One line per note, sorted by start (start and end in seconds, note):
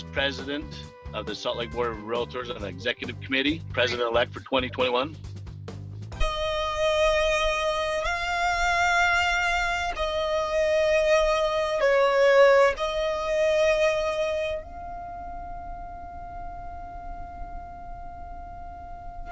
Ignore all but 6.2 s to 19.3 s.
6.20 8.05 D#5
8.05 9.92 F5
9.95 11.80 D#5
11.80 12.74 C#5
12.77 14.62 D#5
14.62 19.31 F5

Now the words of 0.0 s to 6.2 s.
president of the Salt Lake Board of Realtors on the executive committee, president elect for 2021.